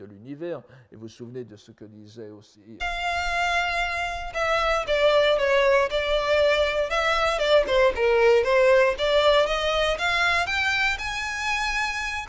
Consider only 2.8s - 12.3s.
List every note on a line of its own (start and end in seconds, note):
2.80 4.33 F5
4.34 4.85 E5
4.87 5.38 D5
5.38 5.89 C#5
5.90 6.90 D5
6.90 7.38 E5
7.38 7.64 D5
7.67 7.92 C5
7.95 8.43 A#4
8.43 8.95 C5
8.98 9.46 D5
9.46 9.97 D#5
9.98 10.46 F5
10.46 10.97 G5
10.98 12.26 G#5